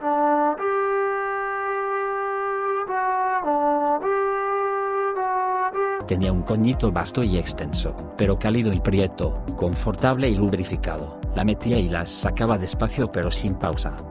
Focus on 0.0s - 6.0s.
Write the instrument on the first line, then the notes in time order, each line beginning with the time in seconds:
trombone
0.00 D4
0.58 G4
2.87 F#4
3.43 D4
4.02 G4
5.15 F#4
5.73 G4